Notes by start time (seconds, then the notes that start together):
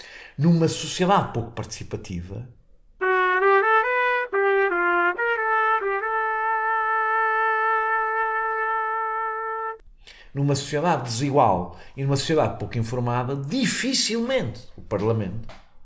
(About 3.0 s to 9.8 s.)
3.01 F#4
3.41 G4
3.62 A4
3.83 B4
4.32 G4
4.70 F4
5.17 A#4
5.37 A4
5.81 G4
6.01 A4